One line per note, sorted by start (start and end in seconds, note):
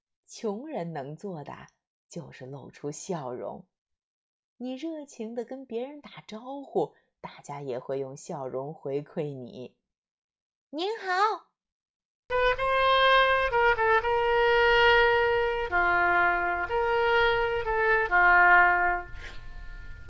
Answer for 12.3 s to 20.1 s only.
12.30 12.54 B4
12.57 13.51 C5
13.51 13.75 A#4
13.77 14.01 A4
14.02 15.70 A#4
15.70 16.67 F4
16.69 17.64 A#4
17.64 18.09 A4
18.09 19.06 F4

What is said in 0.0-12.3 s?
穷人能做的就是露出笑容。你热情的跟别人打招呼，大家也会用笑容回馈你。您好，